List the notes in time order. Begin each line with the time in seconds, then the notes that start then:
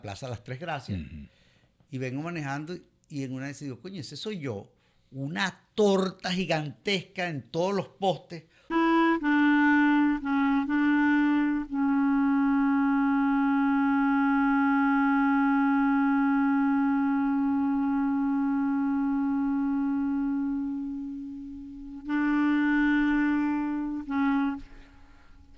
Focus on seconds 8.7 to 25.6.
8.70 E4
9.20 D4
10.21 C#4
10.66 D4
11.69 C#4
22.06 D4
24.07 C#4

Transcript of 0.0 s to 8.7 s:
Plaza Las Tres Gracias. Y vengo manejando y en una vez digo, coño, ese soy yo. Una torta gigantesca en todos los postes.